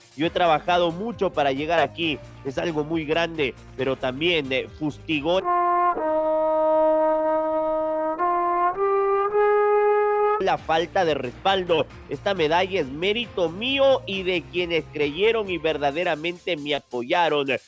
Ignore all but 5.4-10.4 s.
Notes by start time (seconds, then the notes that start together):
5.40 F4
5.97 D#4
8.18 F4
8.74 G4
9.30 G#4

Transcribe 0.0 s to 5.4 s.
Yo he trabajado mucho para llegar aquí, es algo muy grande, pero también eh, fustigó